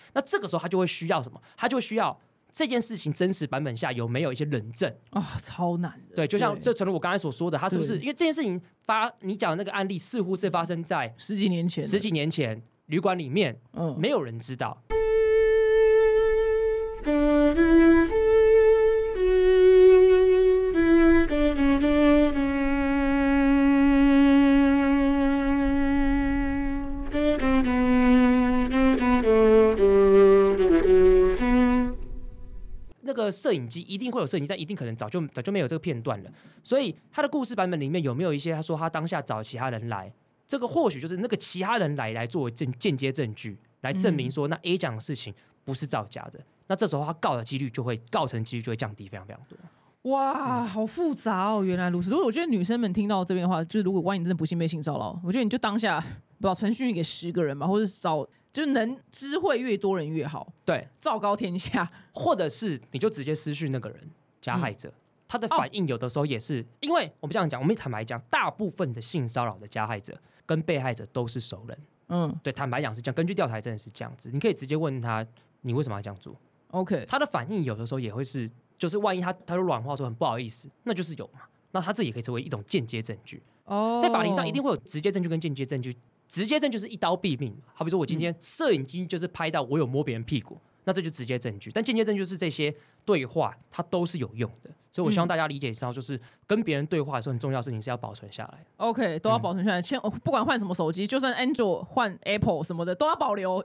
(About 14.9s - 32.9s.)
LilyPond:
\new Staff \with { instrumentName = "viola" } { \time 4/4 \tempo 4 = 113 a'1 | d'4 e'4 a'2 | fis'2. e'4 | d'8 cis'8 d'4 cis'2~ |
cis'1~ | cis'2. d'8 c'8 | b2 c'8 b8 a4 | g4. fis16 e16 fis4 b4 | }